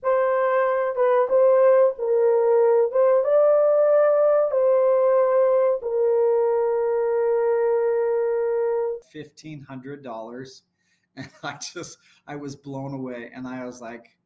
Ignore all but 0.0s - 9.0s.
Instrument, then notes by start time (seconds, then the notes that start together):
horn
0.02 C5
0.95 B4
1.29 C5
1.98 A#4
2.91 C5
3.24 D5
4.51 C5
5.82 A#4